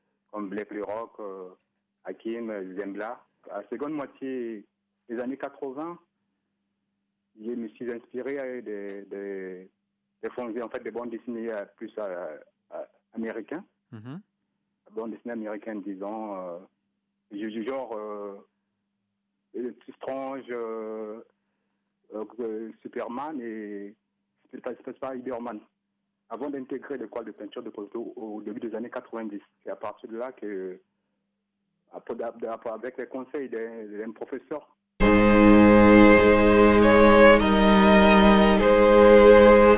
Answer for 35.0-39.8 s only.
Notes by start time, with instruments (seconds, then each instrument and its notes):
35.00 cello G#2, viola D#4, violin G#4 C5
36.23 cello G#3
36.82 violin C#5
37.39 cello G3, violin A#4 D#5
38.58 cello G#3, violin G#4 C5